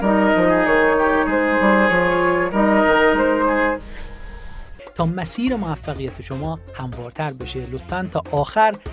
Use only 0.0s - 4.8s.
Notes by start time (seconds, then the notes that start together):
0.00 G3 D#4 A#4 D#5
0.36 F3
0.49 G#4
0.65 D#3 C#5
0.98 G4
1.26 G#3 G#4 C5
1.60 G3
1.88 F3 F4 C#5
2.51 G3 D#4 A#4 D#5
2.87 D#3
3.13 G#3 C5
3.46 G#4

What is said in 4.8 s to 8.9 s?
تا مسیر موفقیت شما هموارتر بشه. لطفا تا آخر